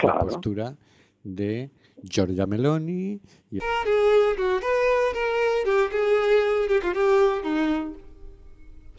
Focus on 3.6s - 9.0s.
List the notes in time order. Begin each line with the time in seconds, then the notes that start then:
3.60 A#4
3.85 G#4
4.37 F#4
4.61 B4
5.14 A#4
5.65 G4
5.91 G#4
6.68 G4
6.82 F4
6.94 G4
7.43 D#4